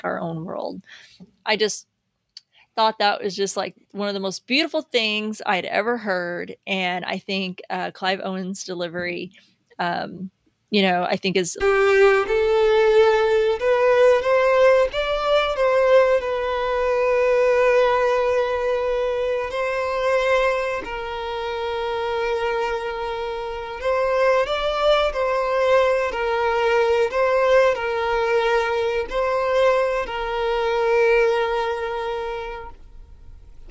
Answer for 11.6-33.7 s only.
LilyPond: \new Staff \with { instrumentName = "violin" } { \time 4/4 \tempo 4 = 91 g'4 a'2 b'4 | c''4 d''4 c''4 b'4~ | b'1 | c''2 ais'2~ |
ais'2~ ais'8 c''4 d''8~ | d''8 c''4. ais'4. c''8~ | c''8 ais'2 c''4. | ais'1 | }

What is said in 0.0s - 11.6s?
our own world. I just thought that was just like one of the most beautiful things I'd ever heard. And I think uh, Clive Owen's delivery, um, you know, I think is a